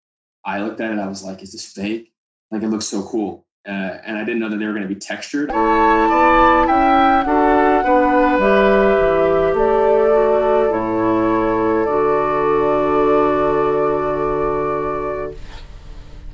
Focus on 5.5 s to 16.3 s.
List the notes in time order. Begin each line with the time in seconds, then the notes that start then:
5.50 A3 E4 C#5 A5
6.09 B3 D5
6.67 C#4 E5 G5
7.22 D4 F#4 A4 F#5
7.83 B3 D4 B4
8.38 G3 G4 E5
8.99 E3
9.53 A3 A4 D5
10.12 F#4
10.69 A2 E4 C#5
11.85 D3 F#4 D5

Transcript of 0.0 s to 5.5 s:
I looked at it. I was like, is this fake? Like it looks so cool. Uh, and I didn't know that they were going to be textured.